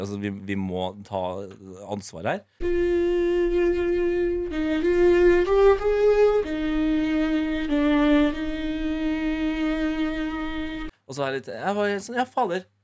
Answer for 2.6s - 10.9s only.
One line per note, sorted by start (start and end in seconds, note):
2.61 4.51 F4
4.51 4.82 D#4
4.82 5.45 F4
5.45 5.77 G4
5.79 6.43 G#4
6.44 7.68 D#4
7.68 8.32 D4
8.32 10.87 D#4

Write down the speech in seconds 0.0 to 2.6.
Altså, vi, vi må ta ansvar her.